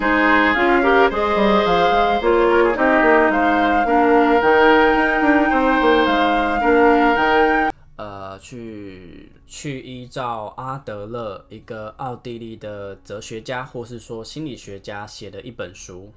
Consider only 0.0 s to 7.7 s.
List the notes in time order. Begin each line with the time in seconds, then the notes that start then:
0.00 G#3 D#4 G#4 C5
0.54 C#4 F4 F5
0.82 G4 A#4
1.10 G#3 G#4 C5 D#5
1.35 G3
1.65 F3 F5
1.91 G#3
2.21 A#3 F4 C#5
2.49 A#4
2.63 G#4
2.73 C4 D#4 G4 D#5
3.01 A#3
3.29 G#3 C5 F5
3.84 A#3 D4 A#4
4.41 D#3 D#4 G5
4.94 D#4
5.21 D4
5.50 C4 C5
5.81 A#3
6.06 G#3 F5
6.60 A#3 D4 A#4
7.15 D#3 D#4 G5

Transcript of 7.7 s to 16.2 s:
呃，去去依照阿德勒一个奥地利的哲学家，或是说心理学家写的一本书。